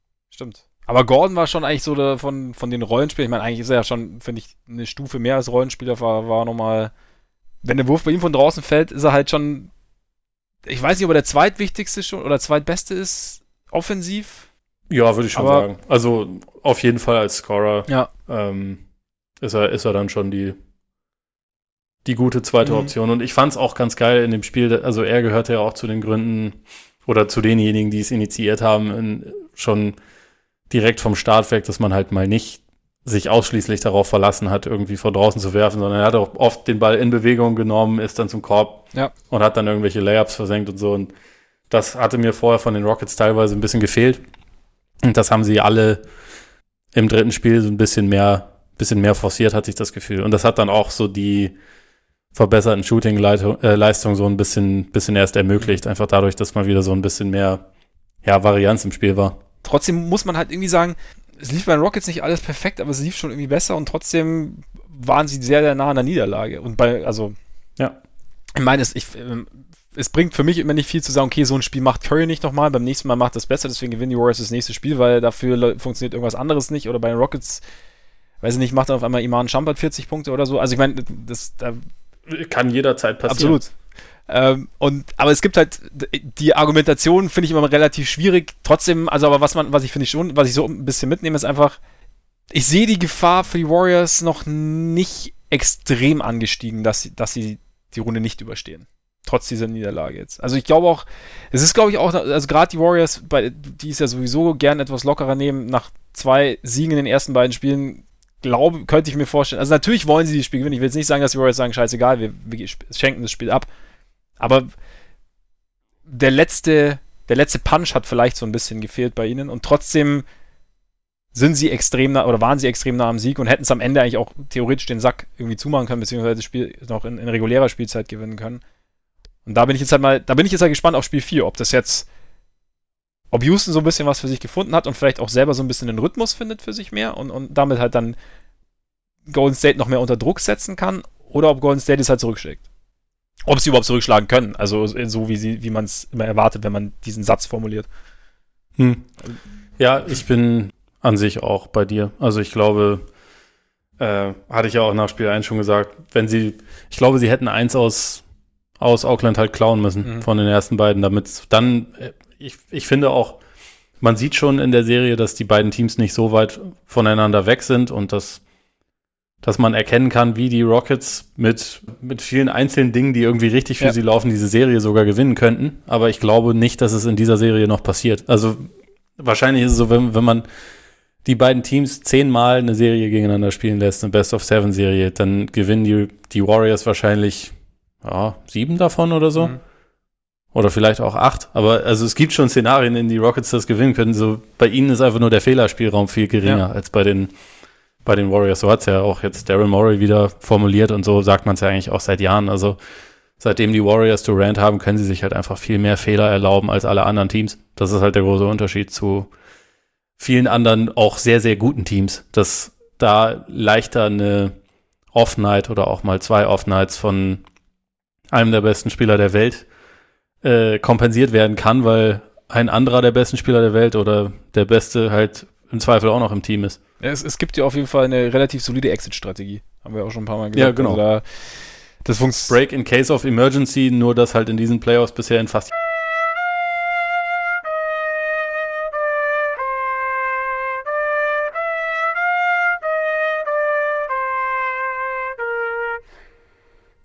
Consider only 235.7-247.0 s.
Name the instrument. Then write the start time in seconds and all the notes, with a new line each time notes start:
trumpet
235.70 E5
236.35 F5
237.64 D#5
238.92 D5
239.57 C5
240.85 D5
241.54 E5
242.14 F5
242.82 D#5
243.45 D5
244.09 C5
245.38 A#4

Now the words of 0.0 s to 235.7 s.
Stimmt. Aber Gordon war schon eigentlich so der, von, von den Rollenspielern, ich meine, eigentlich ist er ja schon, finde ich, eine Stufe mehr als Rollenspieler, war, war nochmal, wenn der Wurf bei ihm von draußen fällt, ist er halt schon, ich weiß nicht, ob er der zweitwichtigste schon oder zweitbeste ist, offensiv. Ja, würde ich schon Aber, sagen. Also auf jeden Fall als Scorer ja. ähm, ist, er, ist er dann schon die, die gute zweite mhm. Option. Und ich fand es auch ganz geil in dem Spiel, also er gehörte ja auch zu den Gründen oder zu denjenigen, die es initiiert haben, in, schon direkt vom Start weg, dass man halt mal nicht sich ausschließlich darauf verlassen hat, irgendwie vor draußen zu werfen, sondern er hat auch oft den Ball in Bewegung genommen, ist dann zum Korb ja. und hat dann irgendwelche Layups versenkt und so. Und das hatte mir vorher von den Rockets teilweise ein bisschen gefehlt. Und das haben sie alle im dritten Spiel so ein bisschen mehr, bisschen mehr forciert, hatte ich das Gefühl. Und das hat dann auch so die verbesserten Shooting-Leistungen so ein bisschen, bisschen erst ermöglicht, einfach dadurch, dass mal wieder so ein bisschen mehr, ja, Varianz im Spiel war trotzdem muss man halt irgendwie sagen, es lief bei den Rockets nicht alles perfekt, aber es lief schon irgendwie besser und trotzdem waren sie sehr, sehr nah an der Niederlage. Und bei, also, ja. Ich meine, es, ich, ähm, es bringt für mich immer nicht viel zu sagen, okay, so ein Spiel macht Curry nicht nochmal, beim nächsten Mal macht es besser, deswegen gewinnen die Warriors das nächste Spiel, weil dafür funktioniert irgendwas anderes nicht. Oder bei den Rockets, weiß ich nicht, macht dann auf einmal Iman Champert 40 Punkte oder so. Also ich meine, das da kann jederzeit passieren. Absolut. Ähm, und, aber es gibt halt, die Argumentation finde ich immer relativ schwierig. Trotzdem, also aber was man, was ich finde schon, was ich so ein bisschen mitnehme, ist einfach, ich sehe die Gefahr für die Warriors noch nicht extrem angestiegen, dass sie, dass sie die Runde nicht überstehen. Trotz dieser Niederlage jetzt. Also ich glaube auch, es ist glaube ich auch, also gerade die Warriors, bei, die es ja sowieso gern etwas lockerer nehmen, nach zwei Siegen in den ersten beiden Spielen, glaube, könnte ich mir vorstellen. Also natürlich wollen sie die Spiel gewinnen. Ich will jetzt nicht sagen, dass die Warriors sagen, scheißegal, wir, wir schenken das Spiel ab. Aber der letzte, der letzte Punch hat vielleicht so ein bisschen gefehlt bei ihnen und trotzdem sind sie extrem nah oder waren sie extrem nah am Sieg und hätten es am Ende eigentlich auch theoretisch den Sack irgendwie zumachen können, beziehungsweise das Spiel noch in, in regulärer Spielzeit gewinnen können. Und da bin ich jetzt halt mal, da bin ich jetzt halt gespannt auf Spiel 4, ob das jetzt, ob Houston so ein bisschen was für sich gefunden hat und vielleicht auch selber so ein bisschen den Rhythmus findet für sich mehr und, und damit halt dann Golden State noch mehr unter Druck setzen kann oder ob Golden State es halt zurückschlägt ob sie überhaupt zurückschlagen können. Also so wie sie, wie man es immer erwartet, wenn man diesen Satz formuliert. Hm. Ja, ich bin an sich auch bei dir. Also ich glaube, äh, hatte ich ja auch nach Spiel 1 schon gesagt, wenn sie, ich glaube, sie hätten eins aus, aus Auckland halt klauen müssen mhm. von den ersten beiden, damit dann, äh, ich, ich finde auch, man sieht schon in der Serie, dass die beiden Teams nicht so weit voneinander weg sind und dass dass man erkennen kann, wie die Rockets mit, mit vielen einzelnen Dingen, die irgendwie richtig für ja. sie laufen, diese Serie sogar gewinnen könnten. Aber ich glaube nicht, dass es in dieser Serie noch passiert. Also wahrscheinlich ist es so, wenn, wenn man die beiden Teams zehnmal eine Serie gegeneinander spielen lässt, eine Best of Seven Serie, dann gewinnen die, die Warriors wahrscheinlich ja, sieben davon oder so. Mhm. Oder vielleicht auch acht. Aber also es gibt schon Szenarien, in die Rockets das gewinnen können. So bei ihnen ist einfach nur der Fehlerspielraum viel geringer ja. als bei den bei den Warriors. So hat es ja auch jetzt Daryl Morey wieder formuliert und so sagt man es ja eigentlich auch seit Jahren. Also seitdem die Warriors Durant haben, können sie sich halt einfach viel mehr Fehler erlauben als alle anderen Teams. Das ist halt der große Unterschied zu vielen anderen auch sehr, sehr guten Teams, dass da leichter eine Off-Night oder auch mal zwei Off-Nights von einem der besten Spieler der Welt äh, kompensiert werden kann, weil ein anderer der besten Spieler der Welt oder der Beste halt im Zweifel auch noch im Team ist. Ja, es, es gibt ja auf jeden Fall eine relativ solide Exit-Strategie. Haben wir auch schon ein paar Mal gesagt. Ja, genau. Also da, das Break in case of emergency, nur dass halt in diesen Playoffs bisher in fast